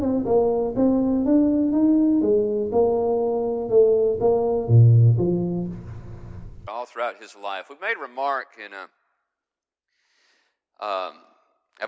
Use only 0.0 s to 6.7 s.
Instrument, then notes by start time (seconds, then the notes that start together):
tuba
0.00 C4
0.25 A#3
0.76 C4
1.25 D4
1.72 D#4
2.21 G#3
2.72 A#3
3.69 A3
4.20 A#3
4.68 A#2
5.18 F3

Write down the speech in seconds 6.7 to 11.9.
all throughout his life. We made a remark in, a, um, I